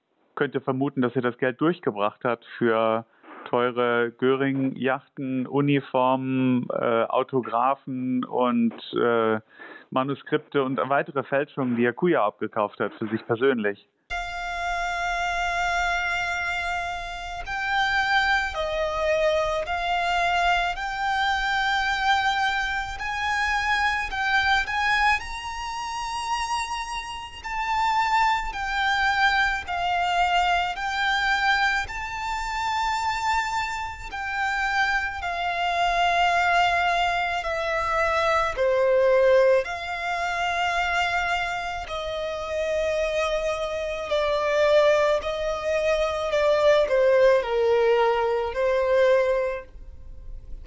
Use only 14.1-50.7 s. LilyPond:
\new Staff \with { instrumentName = "violin" } { \time 4/4 \tempo 4 = 54 f''2. g''4 | dis''4 f''4 g''2 | gis''4 g''8 gis''8 ais''2 | a''4 g''4 f''4 g''4 |
a''2 g''4 f''4~ | f''4 e''4 c''4 f''4~ | f''4 dis''2 d''4 | dis''4 d''8 c''8 ais'4 c''4 | }